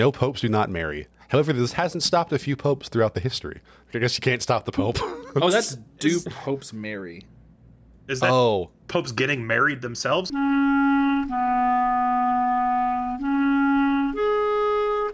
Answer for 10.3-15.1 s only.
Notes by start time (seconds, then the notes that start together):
10.30 C#4
11.28 B3
13.19 C#4
14.14 G#4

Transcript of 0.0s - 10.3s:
No popes do not marry. However, this hasn't stopped a few popes throughout the history. I guess you can't stop the Pope. Oh, that's do popes marry? Is that oh, popes getting married themselves?